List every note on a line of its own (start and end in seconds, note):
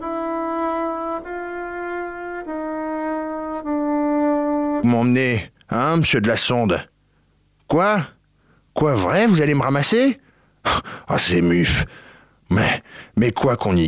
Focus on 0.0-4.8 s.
0.00 1.20 E4
1.24 2.44 F4
2.45 3.64 D#4
3.64 4.83 D4